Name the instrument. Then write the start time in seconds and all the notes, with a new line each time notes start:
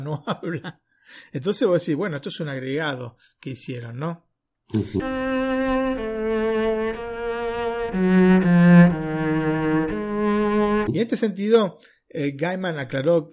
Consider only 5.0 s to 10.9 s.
cello
5.00 C4
5.97 A3
6.94 A#3
7.92 F#3
8.43 F3
8.90 D#3
9.90 G#3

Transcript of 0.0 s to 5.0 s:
no habla. Entonces vos decís, bueno, esto es un agregado que hicieron, ¿no? Y